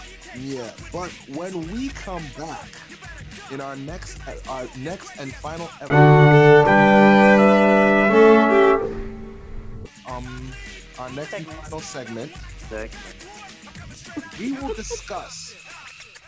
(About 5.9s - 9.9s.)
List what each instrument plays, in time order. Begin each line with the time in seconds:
5.90 double bass D3, trombone D4, violin F#4, trumpet F#5
6.31 violin A4
6.65 double bass G3, violin B4, trumpet G5
7.37 trumpet E5
8.08 double bass A3, trombone C#4, violin A4
8.49 violin G4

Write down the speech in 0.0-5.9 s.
Yeah, but when we come back in our next, our next and final,